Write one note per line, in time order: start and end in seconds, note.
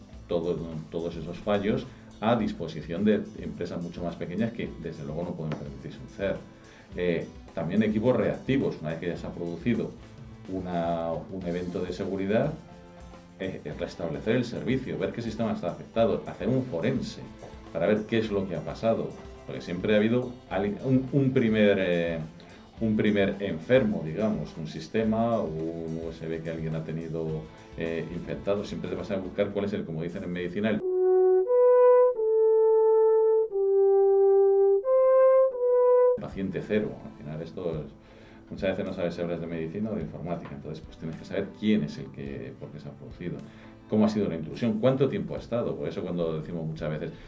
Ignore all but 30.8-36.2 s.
30.80 31.45 F#4
31.45 32.13 B4
32.15 33.50 A4
33.50 34.83 G4
34.83 35.50 C5
35.51 36.17 B4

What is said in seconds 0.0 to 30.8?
todos esos fallos a disposición de empresas mucho más pequeñas que desde luego no pueden permitirse un CER. Eh, también equipos reactivos, una vez que ya se ha producido un evento de seguridad, eh, restablecer el servicio, ver qué sistema está afectado, hacer un forense para ver qué es lo que ha pasado, porque siempre ha habido un, primer un primer enfermo, digamos, un sistema o se ve que alguien ha tenido eh, infectado, siempre te vas a buscar cuál es el, como dicen en medicina, el